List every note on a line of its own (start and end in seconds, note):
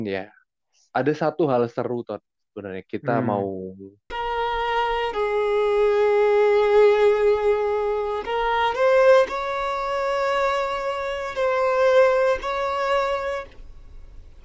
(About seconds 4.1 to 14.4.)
4.10 5.13 A#4
5.13 8.23 G#4
8.25 8.75 A#4
8.75 9.26 C5
9.28 11.35 C#5
11.35 12.38 C5
12.41 13.45 C#5